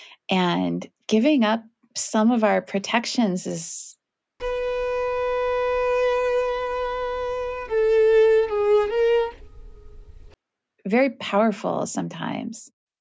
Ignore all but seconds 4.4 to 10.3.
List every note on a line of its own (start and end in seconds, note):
4.40 7.68 B4
7.68 8.49 A4
8.49 8.89 G#4
8.89 9.31 A#4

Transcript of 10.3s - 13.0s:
very powerful sometimes.